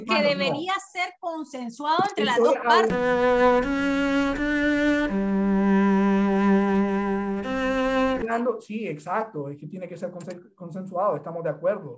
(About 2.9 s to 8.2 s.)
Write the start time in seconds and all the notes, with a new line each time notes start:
2.90 B3
3.63 C#4
4.36 D4
5.09 G3
7.43 C4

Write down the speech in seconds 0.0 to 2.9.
que debería ser consensuado entre las Estoy dos partes.